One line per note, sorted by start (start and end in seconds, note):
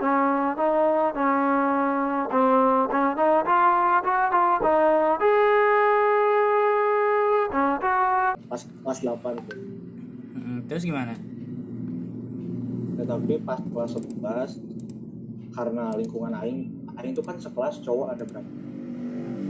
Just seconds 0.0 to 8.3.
0.00 0.56 C#4
0.56 1.14 D#4
1.14 2.29 C#4
2.31 2.89 C4
2.91 3.16 C#4
3.16 3.45 D#4
3.45 4.03 F4
4.03 4.31 F#4
4.31 4.60 F4
4.62 5.19 D#4
5.19 7.50 G#4
7.52 7.80 C#4
7.81 8.35 F#4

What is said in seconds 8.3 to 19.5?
pas kelas 8 tuh. hmm, terus gimana? tetapi pas kelas 11 karena lingkungan aing aing itu kan sekelas cowok ada berapa